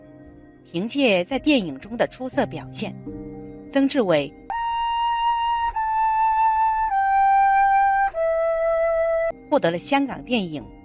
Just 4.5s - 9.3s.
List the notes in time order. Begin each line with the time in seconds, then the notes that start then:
4.50 A#5
5.73 A5
6.89 G5
8.13 E5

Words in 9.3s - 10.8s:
获得了香港电影